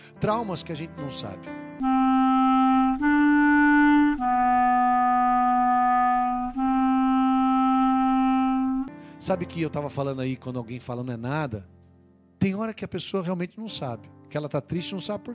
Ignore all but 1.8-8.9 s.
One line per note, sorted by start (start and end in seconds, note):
1.80 2.98 C4
2.98 4.16 D4
4.17 6.52 B3
6.54 8.88 C4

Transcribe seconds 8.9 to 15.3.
Sabe que eu estava falando aí, quando alguém fala não é nada, tem hora que a pessoa realmente não sabe, que ela está triste não sabe por